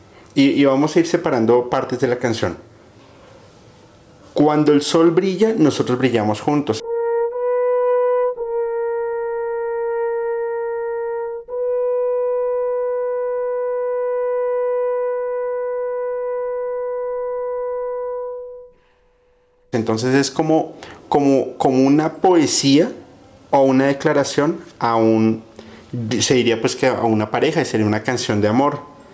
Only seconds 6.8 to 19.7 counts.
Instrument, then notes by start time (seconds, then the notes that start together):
horn
6.80 A#4
7.31 B4
8.36 A#4
11.48 B4